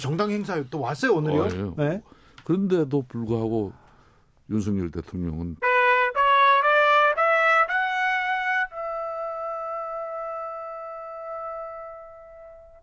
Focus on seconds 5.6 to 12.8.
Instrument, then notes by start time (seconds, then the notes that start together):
trumpet
5.61 B4
6.15 C#5
6.62 D5
7.16 E5
7.68 F#5
8.69 E5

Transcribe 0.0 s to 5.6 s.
정당 행사에 또 왔어요 오늘요. 어, 예. 네. 그런데도 불구하고 윤석열 대통령은